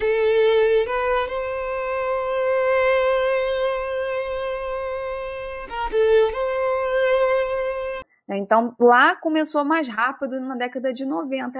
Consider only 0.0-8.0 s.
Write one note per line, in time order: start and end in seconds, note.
0.00 0.86 A4
0.86 1.27 B4
1.27 5.67 C5
5.69 5.90 A#4
5.91 6.32 A4
6.32 8.02 C5